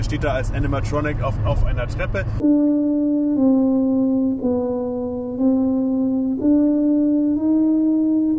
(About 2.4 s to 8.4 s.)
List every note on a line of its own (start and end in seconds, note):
2.40 3.35 D4
3.35 4.35 C4
4.41 5.38 B3
5.38 6.38 C4
6.40 7.36 D4
7.36 8.36 D#4